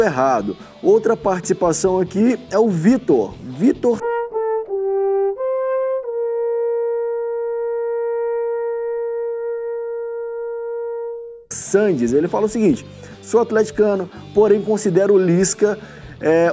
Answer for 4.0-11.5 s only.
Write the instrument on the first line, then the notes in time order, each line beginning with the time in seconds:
horn
4.00 A#4
4.32 A4
4.68 G4
5.36 C5
6.03 A#4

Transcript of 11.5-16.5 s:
Sandes. Ele fala o seguinte: sou atleticano, porém considero o Lisca é,